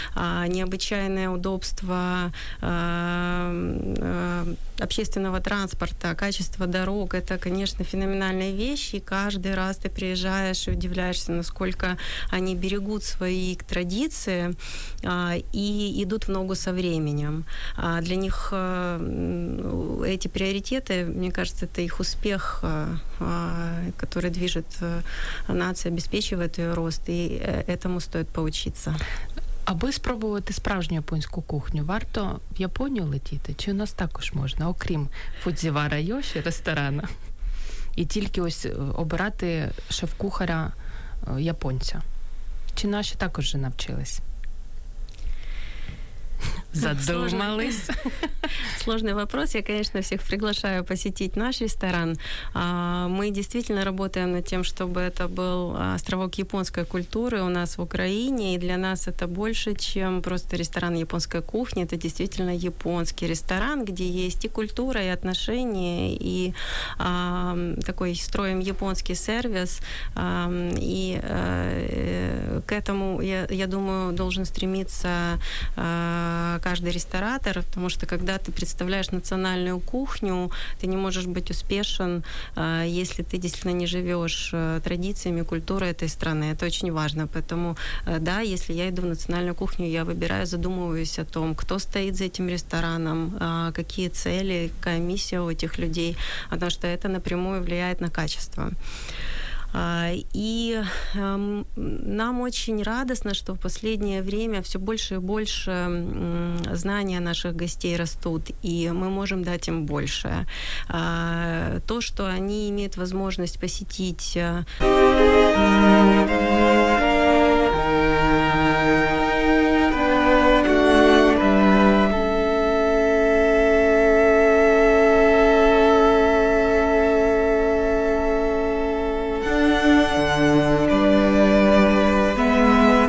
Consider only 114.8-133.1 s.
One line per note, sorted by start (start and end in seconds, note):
114.80 115.53 C4
114.80 116.97 D#4
114.80 115.17 G4
114.80 116.25 D#5
115.17 115.53 G#4
115.53 116.26 G3
115.53 116.26 A#4
116.26 116.99 G#3
116.26 117.00 C5
116.26 117.71 F5
116.97 117.72 A#3
116.97 117.70 D4
116.97 119.91 A#4
117.71 119.18 D#3
117.71 119.95 D#4
117.71 120.62 G5
119.18 119.91 D#4
119.91 120.65 B3
119.91 122.12 D4
119.91 120.64 B4
120.62 121.40 A3
120.62 121.36 F#4
120.62 121.35 F#5
121.36 122.12 G3
121.36 122.09 B4
121.36 129.41 E5
122.11 129.44 A3
122.11 129.44 C#4
122.11 130.88 A4
129.41 130.16 D4
129.41 132.35 D4
129.41 130.87 F#5
130.16 130.89 D3
130.88 132.36 G3
130.88 133.08 B4
130.88 132.35 D5
132.35 133.09 G#3
132.35 133.09 B3
132.35 133.09 E5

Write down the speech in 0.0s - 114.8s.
а, необычайное удобство а, а, общественного транспорта, качество дорог, это, конечно, феноменальные вещи. И каждый раз ты приезжаешь и удивляешься, насколько они берегут свои традиции и идут в ногу со временем. Для них эти приоритеты, мне кажется, это их успех, который движет нация, обеспечивает ее рост, и этому стоит поучиться. Аби спробувати справжню японську кухню, варто в Японію летіти? Чи у нас також можна, окрім Фудзівара Йоші, ресторану? І тільки ось обирати шеф-кухаря японця? Чи наші також вже навчились? Задумались. Сложный вопрос. Я, конечно, всех приглашаю посетить наш ресторан. А, мы действительно работаем над тем, чтобы это был островок японской культуры у нас в Украине. И для нас это больше, чем просто ресторан японской кухни. Это действительно японский ресторан, где есть и культура, и отношения, и а, такой строим японский сервис. А, и а, к этому, я, я думаю, должен стремиться а, каждый ресторатор, потому что когда ты представляешь национальную кухню, ты не можешь быть успешен, а, если ты действительно не живешь э, традициями, культурой этой страны. Это очень важно. Поэтому, э, да, если я иду в национальную кухню, я выбираю, задумываюсь о том, кто стоит за этим рестораном, а, какие цели, какая миссия у этих людей, потому что это напрямую влияет на качество. А, и эм, нам очень радостно, что в последнее время все больше и больше знания наших гостей растут, и мы можем дать им больше. А, то, что они имеют возможность посетить э,